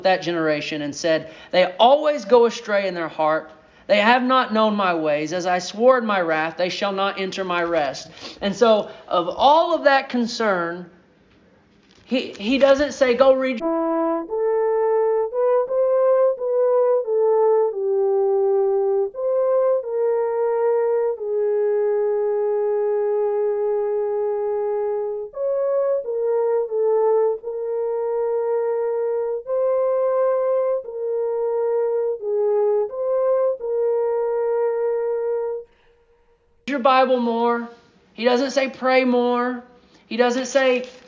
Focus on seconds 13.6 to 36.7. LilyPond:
\new Staff \with { instrumentName = "horn" } { \time 4/4 \tempo 4 = 87 e'4 a'4. b'8 c''4 | b'4 a'4 g'2 | c''4 ais'2 gis'4~ | gis'1~ |
gis'4 cis''4 ais'4 a'4 | ais'2. c''4~ | c''4 ais'2 gis'4 | c''4 ais'2. | }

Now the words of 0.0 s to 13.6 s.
that generation and said, They always go astray in their heart. They have not known my ways. As I swore in my wrath, they shall not enter my rest. And so, of all of that concern, he, he doesn't say, go read